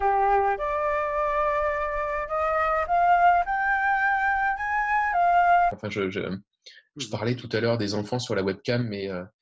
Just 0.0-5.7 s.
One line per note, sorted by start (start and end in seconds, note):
0.00 0.57 G4
0.57 2.28 D5
2.28 2.85 D#5
2.87 3.44 F5
3.45 4.56 G5
4.56 5.13 G#5
5.13 5.70 F5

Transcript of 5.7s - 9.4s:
Enfin, je, je, je, mmh. parlais tout à l'heure des enfants sur la webcam, mais euh,